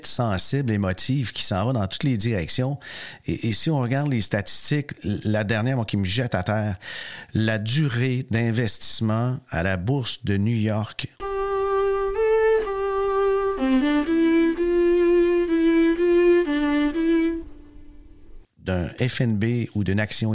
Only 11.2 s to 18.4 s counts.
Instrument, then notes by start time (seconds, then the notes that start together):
viola
11.20 G4
12.15 A4
12.65 G4
13.57 C4
13.81 D4
14.06 E4
14.57 F4
15.48 E4
15.97 F4
16.45 D4
16.93 E4